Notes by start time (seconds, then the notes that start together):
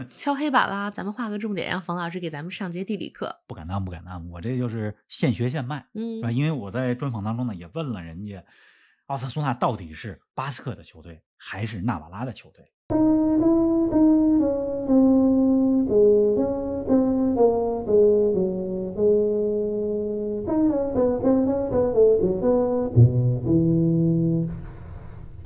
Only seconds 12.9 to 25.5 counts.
12.90 D#4
13.40 E4
13.91 D#4
14.39 C#4
14.87 C4
15.89 G#3
16.36 C#4
16.88 C4
17.36 A#3
17.87 G#3
18.33 F#3
18.95 G#3
20.47 D#4
20.69 C#4
20.95 B3
21.23 C4
21.46 C#4
21.71 B3
21.94 A3
22.21 F#3
22.41 B3
22.95 B2
23.45 E3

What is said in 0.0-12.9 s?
敲黑板啦！咱们画个重点，让冯老师给咱们上节地理课。不敢当，不敢当，我这就是现学现卖。嗯是吧？因为我在专访当中呢，也问了人家，奥萨苏纳到底是巴斯克的球队还是纳瓦拉的球队？